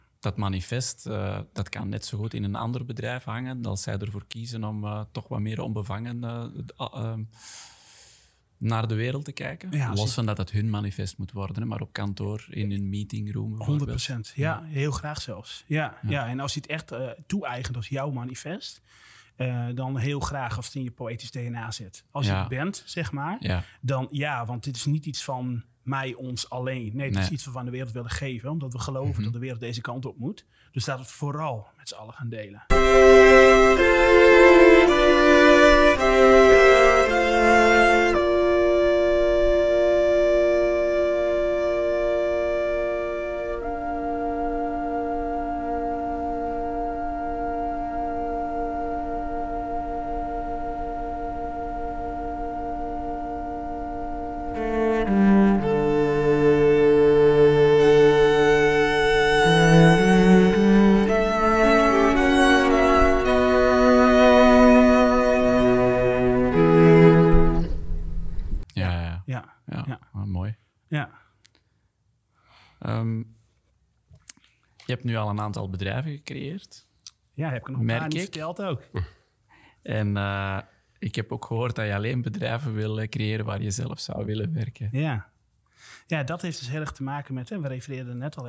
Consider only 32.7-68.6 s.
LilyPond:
<<
  \new Staff \with { instrumentName = "violin" } { \time 4/4 \tempo 4 = 55 e''4 c''4 d''4 e''4 | f''4 d''2.~ | d''2 f''2~ | f''1~ |
f''1~ | f''2. fis''4~ | fis''2 e''4 fis''8 e''8 | dis''2. gis'4 | }
  \new Staff \with { instrumentName = "violin" } { \time 4/4 c''4 a'4 b'4 c''4~ | c''4 ais'2.~ | ais'1~ | ais'1~ |
ais'1~ | ais'4 a'2.~ | a'2~ a'8. g'16 fis'4~ | fis'2. e'4 | }
  \new Staff \with { instrumentName = "viola" } { \time 4/4 g'4 f'2 g'4 | f'1~ | f'2 d'2~ | d'1~ |
d'1~ | d'1~ | d'2~ d'8 cis'4. | b1 | }
  \new Staff \with { instrumentName = "cello" } { \time 4/4 c'4 f'8 e'8 d'4 c'8 ais8 | a4 ais2.~ | ais1~ | ais1~ |
ais1 | a8 g8 d2.~ | d8 e8 fis8 g8 a4 ais4 | b2 b,4 e4 | }
>>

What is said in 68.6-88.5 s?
ja, ja. ja. Mooi. ja. Ehm, je hebt nu al een aantal bedrijven gecreëerd. Ja, heb ik nog een Merk niet verteld ook. En eh, ik heb ook gehoord dat je alleen bedrijven wil eh, creëren waar je zelf zou willen werken. Ja. ja, dat heeft dus heel erg te maken met, en we refereerden er net al